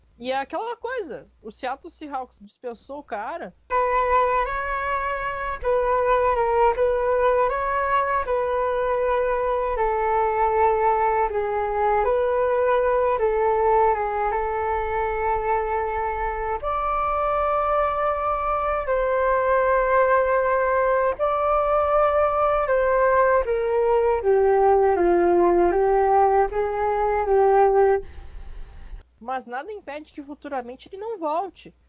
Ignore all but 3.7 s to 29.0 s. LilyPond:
\new Staff \with { instrumentName = "flute" } { \time 4/4 \tempo 4 = 79 b'4 cis''4. b'4 ais'8 | b'4 cis''4 b'2 | a'2 gis'4 b'4~ | b'8 a'4 gis'8 a'2~ |
a'4 d''2. | c''2. d''4~ | d''4 c''4 ais'4 g'4 | f'4 g'4 gis'4 g'4 | }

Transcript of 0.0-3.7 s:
e é aquela coisa, o Seattle Seahawks dispensou o cara,